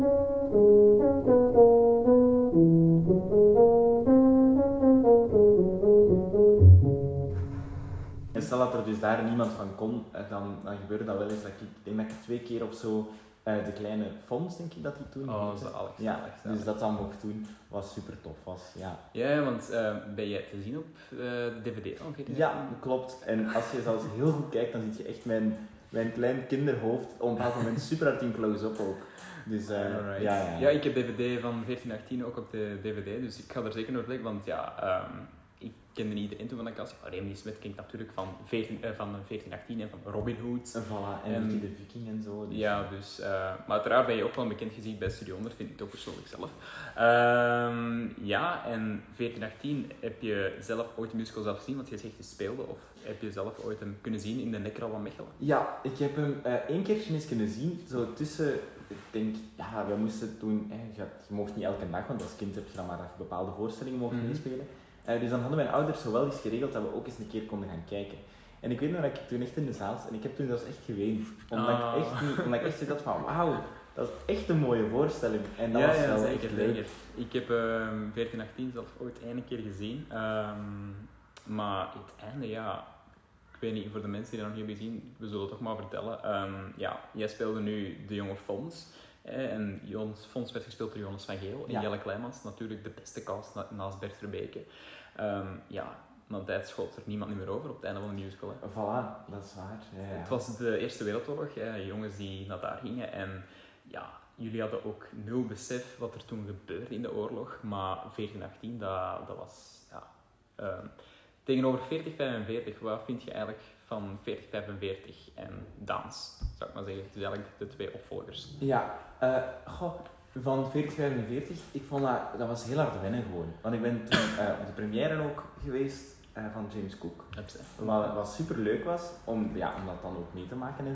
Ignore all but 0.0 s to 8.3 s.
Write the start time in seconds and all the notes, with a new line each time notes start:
0.00 C#4
0.52 G#3
0.99 C#4
1.27 B3
1.54 A#3
2.04 B3
2.52 E3
3.07 F#3
3.30 G#3
3.55 A#3
4.05 C4
4.55 C#4
4.80 C4
5.03 A#3
5.32 G#3
5.56 F#3
5.81 G#3
6.09 F#3
6.32 G#3
6.58 F#2
6.82 C#3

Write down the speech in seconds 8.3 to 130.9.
En stel dat er dus daar niemand van kon, eh, dan, dan gebeurde dat wel eens dat ik, ik denk dat ik twee keer of zo eh, de kleine Fons, denk ik dat die toen Oh, heette. zalig, Ja, dus dat dan mocht doen, was super tof. Was, ja. Ja, want ben je te zien op de DVD ja, dat? klopt. En als je zelfs heel goed kijkt, dan zie je echt mijn, mijn klein kinderhoofd op bepaald moment super hard in close-up ook. Dus eh, Alright. ja, ja. ja, ik heb DVD van 1418 ook op de DVD, dus ik ga er zeker naar kijken, want ja, ehm, ik kende niet iedereen toen van de kast. Remy Smith ken ik natuurlijk van, 14, eh, van 1418 en van Robin Hood. En voilà, en, de Viking en zo. Dus, Ja, dus, eh, maar uiteraard ben je ook wel bekend gezien bij Studio 100, vind ik toch persoonlijk zelf. Ehm, ja, en 1418 heb je zelf ooit een musical zelf gezien, want je zegt je speelde, of heb je zelf ooit hem kunnen zien in de Nekral van Mechelen? Ja, ik heb hem eh één keertje eens kunnen zien, zo tussen, ik denk, ja, we moesten toen, je, je mocht niet elke dag, want als kind heb je dan maar bepaalde voorstellingen mocht Mhm. meespelen. Eh, dus dan hadden mijn ouders zo wel eens geregeld dat we ook eens een keer konden gaan kijken. En ik weet nog dat ik toen echt in de zaal zat en ik heb toen zelfs echt geweend. Omdat Ah. ik echt niet, omdat ik echt dacht van, wauw, dat is echt een mooie voorstelling. En dat ja, was ja, wel zeker, echt leuk. zeker. Ik heb ehm 1418 zelf ooit één keer gezien. Ehm, maar het einde, ja... Ik weet niet, voor de mensen die dat nog niet hebben gezien, we zullen het toch maar vertellen. Ehm, ja, jij speelde nu de jonge Fons. eh, En Fons werd gespeeld door Jonas van Geel. En Ja. Jelle Kleimans, natuurlijk de beste cast na- naast Bert Verbeke. Ehm, ja, na tijd schoot er niemand meer over op het einde van de musical. Hè. Voilà, dat is waar. Ja, ja. Het was de Eerste Wereldoorlog, hè, jongens die naar daar gingen. En ja, jullie hadden ook nul besef wat er toen gebeurde in de oorlog. Maar 1418, dat, dat was... Ja, ehm, tegenover 4045, wat vind je eigenlijk van 4045 en dans? Zou ik maar zeggen. Eigenlijk de twee opvolgers. Ja, eh, goh, van 4045, ik vond dat, dat was heel hard wennen gewoon. Want ik ben toen eh, op de première ook geweest eh, van James Cook. Wat, wat super leuk was, om, ja, om dat dan ook mee te maken en